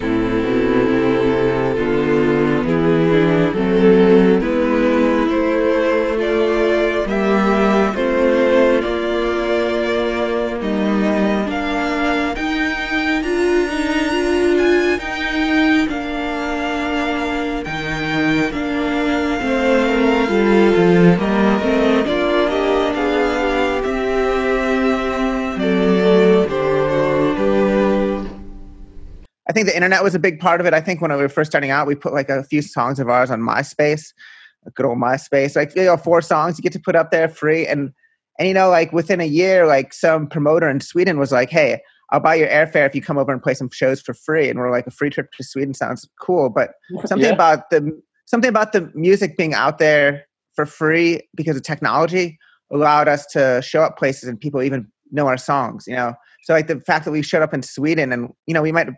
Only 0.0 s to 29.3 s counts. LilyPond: <<
  \new Staff \with { instrumentName = "violin" } { \time 4/4 \tempo 4 = 68 a'2. gis'4 | a'4 b'4 c''4 d''4 | e''4 c''4 d''2 | dis''4 f''4 g''4 ais''4~ |
ais''8 gis''8 g''4 f''2 | g''4 f''2. | dis''4 d''8 dis''8 f''4 e''4~ | e''4 d''4 c''4 b'4 | }
  \new Staff \with { instrumentName = "violin" } { \time 4/4 e'2 f'4 e'4 | a4 e'2 f'4 | g'4 f'2. | dis'4 ais'2.~ |
ais'1~ | ais'2 c''8 ais'8 a'4 | ais'4 f'8 g'8 gis'8 g'4.~ | g'4 a'4 g'8 fis'8 g'4 | }
  \new Staff \with { instrumentName = "viola" } { \time 4/4 c'2 b4. d'8 | c'4 b4 a2 | ais4 c'4 ais2~ | ais4 d'4 dis'4 f'8 dis'8 |
f'4 dis'4 d'2 | dis'4 d'4 c'4 f'4 | ais8 c'8 d'2 c'4~ | c'4. a8 d'2 | }
  \new Staff \with { instrumentName = "cello" } { \time 4/4 a,8 b,8 c4 d4 e4 | fis4 gis4 a2 | g4 a4 ais2 | g4 ais4 dis'4 d'4~ |
d'4 dis'4 ais2 | dis4 ais4 a4 g8 f8 | g8 a8 ais4 b4 c'4~ | c'4 fis4 d4 g4 | }
>>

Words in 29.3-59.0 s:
I think the internet was a big part of it. I think when we were first starting out, we put like a few songs of ours on MySpace, a good old MySpace. Like, you know, four songs you get to put up there free. And and you know, like within a year, like some promoter in Sweden was like, Hey, I'll buy your airfare if you come over and play some shows for free. And we're like, a free trip to Sweden sounds cool. But something Yeah. about the something about the music being out there for free because of technology allowed us to show up places and people even know our songs you know? So like the fact that we showed up in sweden and you know we might